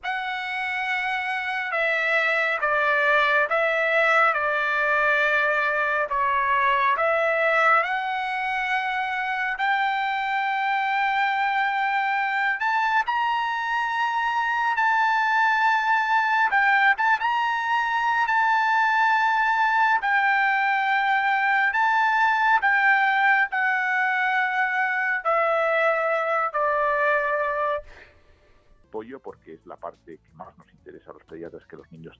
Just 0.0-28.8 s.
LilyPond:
\new Staff \with { instrumentName = "trumpet" } { \time 4/4 \tempo 4 = 69 fis''2 e''4 d''4 | e''4 d''2 cis''4 | e''4 fis''2 g''4~ | g''2~ g''8 a''8 ais''4~ |
ais''4 a''2 g''8 a''16 ais''16~ | ais''4 a''2 g''4~ | g''4 a''4 g''4 fis''4~ | fis''4 e''4. d''4. | }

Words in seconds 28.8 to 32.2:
pollo porque es la parte que más nos interesa a los pediatras que los niños